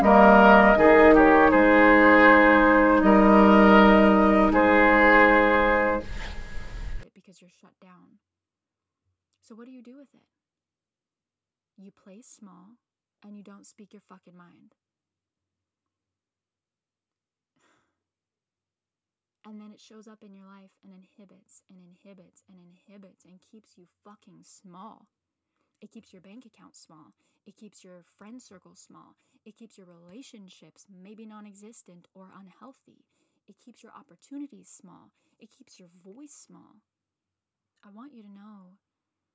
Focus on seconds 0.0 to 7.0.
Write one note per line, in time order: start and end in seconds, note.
0.00 0.75 G3
0.00 0.75 A#3
0.00 0.78 A#4
0.00 1.15 D#5
0.75 1.51 D#3
0.75 6.00 D#4
0.75 1.14 G#4
1.14 1.50 G4
1.14 1.51 C#5
1.50 3.02 G#3
1.50 3.00 G#4
1.50 3.01 C5
3.01 4.51 G3
3.01 4.52 A#4
3.01 4.51 D#5
4.51 6.01 G#3
4.51 6.02 G#4
4.51 6.03 C5